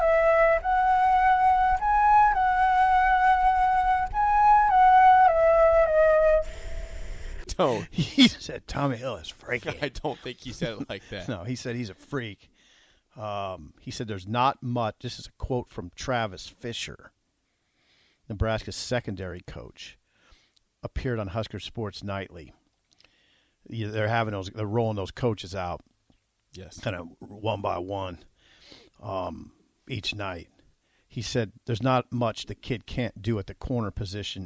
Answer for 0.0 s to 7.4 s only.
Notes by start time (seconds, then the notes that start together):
0.00 E5
0.61 F#5
1.79 G#5
2.33 F#5
4.12 G#5
4.69 F#5
5.27 E5
5.86 D#5